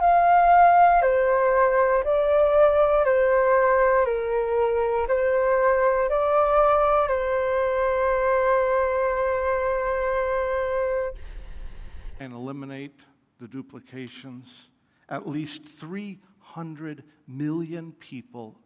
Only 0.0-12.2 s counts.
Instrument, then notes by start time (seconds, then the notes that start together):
flute
0.00 F5
1.01 C5
2.03 D5
3.05 C5
4.05 A#4
5.08 C5
6.09 D5
7.08 C5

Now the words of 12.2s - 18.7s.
and eliminate the duplications, at least 300 million people